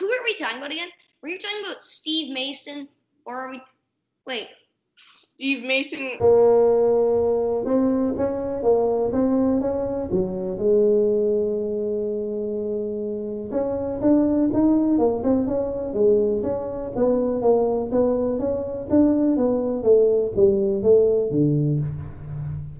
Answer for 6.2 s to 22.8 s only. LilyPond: \new Staff \with { instrumentName = "tuba" } { \time 4/4 \tempo 4 = 123 ais2. c'4 | cis'4 ais4 c'4 cis'4 | fis4 gis2.~ | gis2. cis'4 |
d'4 dis'4 ais8 c'8 cis'4 | gis4 cis'4 b4 ais4 | b4 cis'4 d'4 b4 | a4 g4 a4 d4 | }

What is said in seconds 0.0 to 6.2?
Who are we talking about again? Were you talking about Steve Mason, or are we? Wait, Steve Mason.